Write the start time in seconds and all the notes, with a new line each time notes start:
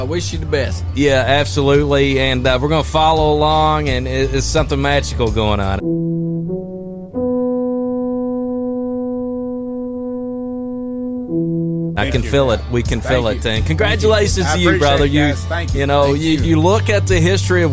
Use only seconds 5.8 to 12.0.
5.80 E3
6.46 F#3
7.14 B3
11.28 E3